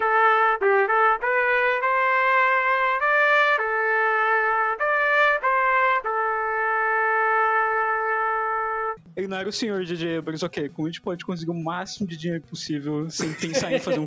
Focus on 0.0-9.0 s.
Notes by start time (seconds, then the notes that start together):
0.00 A4
0.61 G4
0.88 A4
1.22 B4
1.81 C5
3.00 D5
3.58 A4
4.79 D5
5.42 C5
6.04 A4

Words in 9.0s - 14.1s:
ele não era o senhor J.J. Abrams, ok. Como a gente pode conseguir o máximo de dinheiro possível sem pensar em fazer um